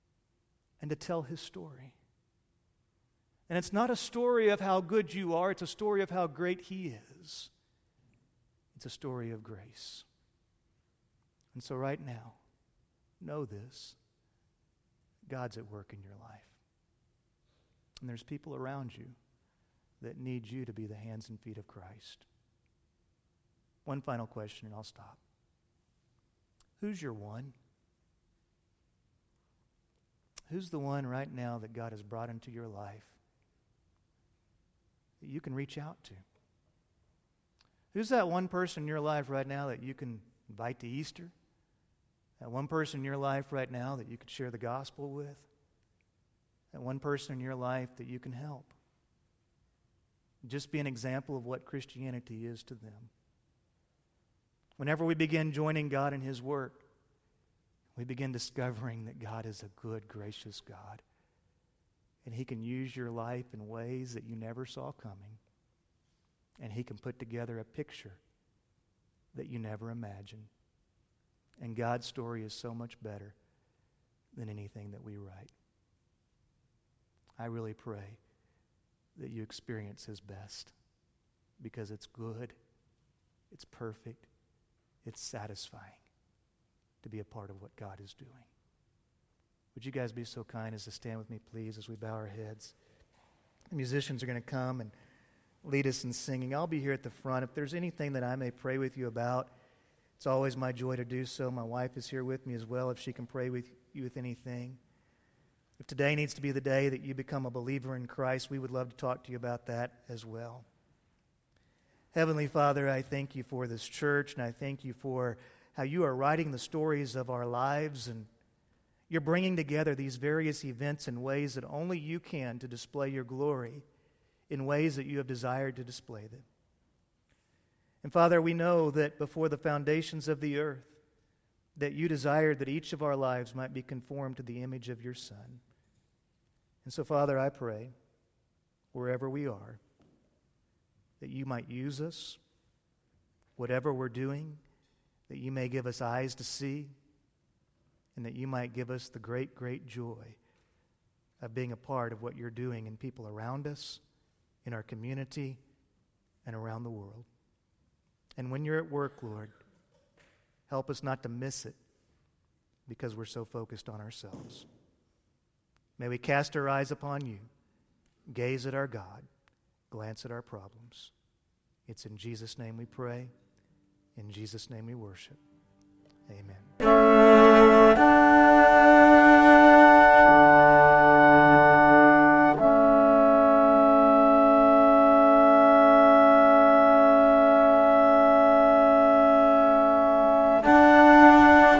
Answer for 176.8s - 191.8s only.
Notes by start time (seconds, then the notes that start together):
176.80 A3 C#4 A4 E5
177.95 D4 F#5
180.29 D3
182.57 A3 C#4 E5
190.62 D4 F#5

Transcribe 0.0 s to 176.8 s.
and to tell His story. And it's not a story of how good you are, it's a story of how great He is. It's a story of grace. And so, right now, know this God's at work in your life. And there's people around you that need you to be the hands and feet of Christ. One final question, and I'll stop. Who's your one? Who's the one right now that God has brought into your life that you can reach out to? Who's that one person in your life right now that you can invite to Easter? That one person in your life right now that you could share the gospel with? That one person in your life that you can help? Just be an example of what Christianity is to them. Whenever we begin joining God in His work, we begin discovering that God is a good, gracious God. And He can use your life in ways that you never saw coming. And He can put together a picture that you never imagined. And God's story is so much better than anything that we write. I really pray that you experience His best because it's good, it's perfect, it's satisfying to be a part of what God is doing. Would you guys be so kind as to stand with me, please, as we bow our heads? The musicians are going to come and lead us in singing. I'll be here at the front. If there's anything that I may pray with you about, it's always my joy to do so. My wife is here with me as well if she can pray with you with anything. If today needs to be the day that you become a believer in Christ, we would love to talk to you about that as well. Heavenly Father, I thank you for this church, and I thank you for how you are writing the stories of our lives and you're bringing together these various events in ways that only you can to display your glory in ways that you have desired to display them. And Father, we know that before the foundations of the earth, that you desired that each of our lives might be conformed to the image of your Son. And so, Father, I pray, wherever we are, that you might use us, whatever we're doing, that you may give us eyes to see, and that you might give us the great, great joy of being a part of what you're doing in people around us, in our community, and around the world. And when you're at work, Lord, help us not to miss it because we're so focused on ourselves. May we cast our eyes upon you, gaze at our God, glance at our problems. It's in Jesus' name we pray. In Jesus' name we worship. Amen.